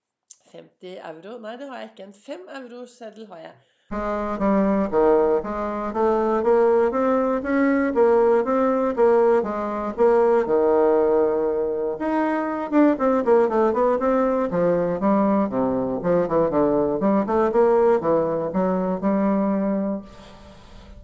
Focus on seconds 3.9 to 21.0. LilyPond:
\new Staff \with { instrumentName = "bassoon" } { \time 4/4 \tempo 4 = 119 gis4 g4 dis4 gis4 | a4 ais4 c'4 cis'4 | ais4 c'4 ais4 gis4 | ais4 dis2. |
dis'4. d'8 c'8 ais8 a8 b8 | c'4 f4 g4 c4 | f8 e8 d4 g8 a8 ais4 | e4 fis4 g2 | }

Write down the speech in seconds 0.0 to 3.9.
50 eh, euro Nei, det har jeg ikke. En 5 euro-seddel har jeg.